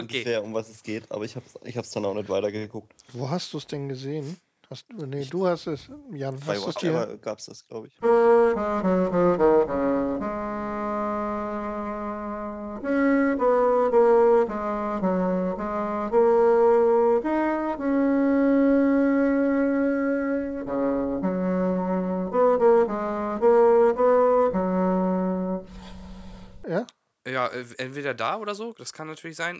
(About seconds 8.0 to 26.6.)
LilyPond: \new Staff \with { instrumentName = "bassoon" } { \time 4/4 \tempo 4 = 109 ais4 gis8 fis8 f8 dis8 cis4 | gis1~ | gis8. cis'4 b4 ais4 gis16~ | gis8. fis4 gis4 ais4~ ais16~ |
ais8. dis'4 cis'2~ cis'16~ | cis'2. cis4 | fis2 b8 ais8 gis4 | ais4 b4 fis2 | }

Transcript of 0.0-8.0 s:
ungefähr, um was es geht, aber ich habe es ich hab's dann auch nicht weitergeguckt. Wo hast du es denn gesehen? Hast, nee, du hast es, Jan, Bei hast du es dir? Gab es das, glaube ich.